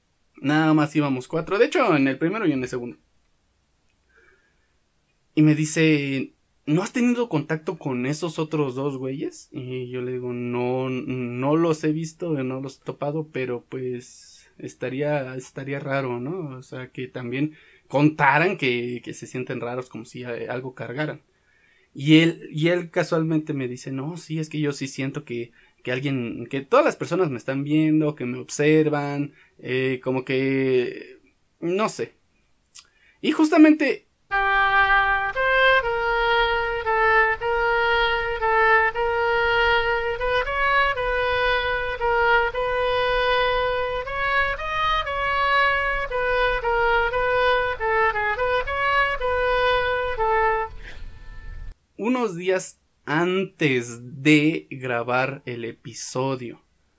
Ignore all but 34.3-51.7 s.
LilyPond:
\new Staff \with { instrumentName = "oboe" } { \time 4/4 \tempo 4 = 117 g'2 c''4 ais'4~ | ais'4 a'4 ais'2 | a'4 ais'2~ ais'8 b'8 | cis''4 b'2 ais'4 |
b'2. cis''4 | dis''4 cis''2 b'4 | ais'4 b'4~ b'16 a'8. gis'8 b'8 | cis''4 b'2 a'4 | }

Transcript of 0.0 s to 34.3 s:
nada más íbamos cuatro, de hecho en el primero y en el segundo. Y me dice, ¿no has tenido contacto con esos otros dos güeyes? Y yo le digo, no, no los he visto, no los he topado, pero pues estaría, estaría raro, ¿no? O sea, que también contaran que, que se sienten raros como si algo cargaran. Y él, y él casualmente me dice, no, sí, es que yo sí siento que, alguien, que todas las personas me están viendo, que me observan, eh, como que, no sé. Y justamente